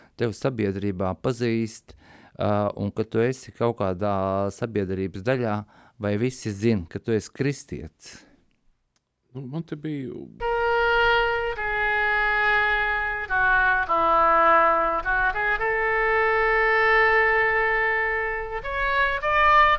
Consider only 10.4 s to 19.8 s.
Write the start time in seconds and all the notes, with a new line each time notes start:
10.40 A#4
11.56 G#4
13.28 F#4
13.87 E4
15.04 F#4
15.33 G#4
15.59 A4
18.63 C#5
19.22 D5